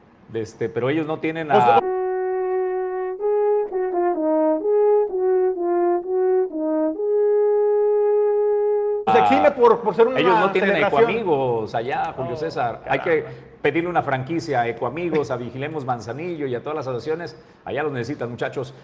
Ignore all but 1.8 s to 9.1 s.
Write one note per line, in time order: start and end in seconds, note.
1.80 3.19 F#4
3.19 3.66 G#4
3.71 3.92 F#4
3.92 4.15 F4
4.15 4.60 D#4
4.60 5.07 G#4
5.09 5.55 F#4
5.55 6.02 F4
6.02 6.49 F#4
6.50 6.95 D#4
6.95 9.05 G#4